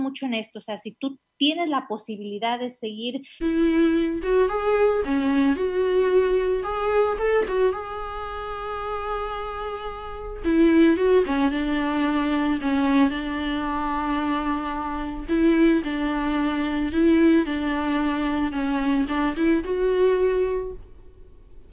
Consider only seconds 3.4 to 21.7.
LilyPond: \new Staff \with { instrumentName = "viola" } { \time 4/4 \tempo 4 = 111 e'4. fis'8 gis'4 cis'4 | fis'2 gis'4 a'8 fis'8 | gis'1~ | gis'4 e'4 fis'8 cis'8 d'4~ |
d'4 cis'4 d'2~ | d'2 e'4 d'4~ | d'4 e'4 d'2 | cis'4 d'8 e'8 fis'2 | }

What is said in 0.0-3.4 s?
mucho en esto, o sea, si tú tienes la posibilidad de seguir